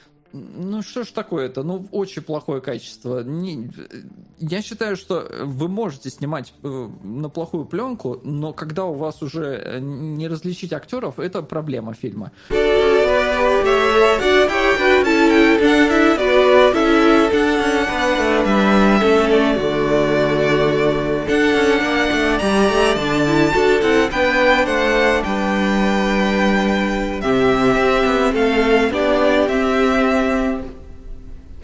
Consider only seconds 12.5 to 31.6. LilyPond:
<<
  \new Staff \with { instrumentName = "violin" } { \time 4/4 \tempo 4 = 106 d''2 e''4 fis''8 g''8~ | g''8 a''8 g''8 fis''8 e''8 d''4 e''8~ | e''8 fis''2 e''4. | d''2.~ d''8 fis''8~ |
fis''4. ais''4 a''4. | fis''8 g''4 fis''4 g''4.~ | g''2 e''2 | f''4 d''4 e''2 | }
  \new Staff \with { instrumentName = "violin" } { \time 4/4 a'4 b'4 cis''4 d''8 cis''8 | b'8 a'2 b'4 a'8~ | a'4. b'2 a'8~ | a'8 fis'2. a'8~ |
a'8 d''2. a'8~ | a'8 b'4 c''4 b'4.~ | b'2 g'2 | a'4 g'2. | }
  \new Staff \with { instrumentName = "viola" } { \time 4/4 fis'4. g'4 a'8 fis'8 g'8 | fis'8 e'4 d'8 e'8 fis'4 e'8~ | e'8 d'2. cis'8~ | cis'8 a2. d'8~ |
d'4. g'4 d'8 e'8 fis'8 | e'8 d'2.~ d'8~ | d'2 c'2~ | c'4 d'4 c'2 | }
  \new Staff \with { instrumentName = "cello" } { \time 4/4 d'8 cis'8 b4 a4 d'8 e'8 | d'8 cis'4 d'4 b4 cis'8~ | cis'8 d'8 cis'8 b8 a8 g4 a8~ | a8 d2. d'8 |
cis'8 ais8 a8 g8 a8 d4 d'8 | c'8 b4 a4 g4.~ | g2 c4 c'8 b8 | a4 b4 c'2 | }
>>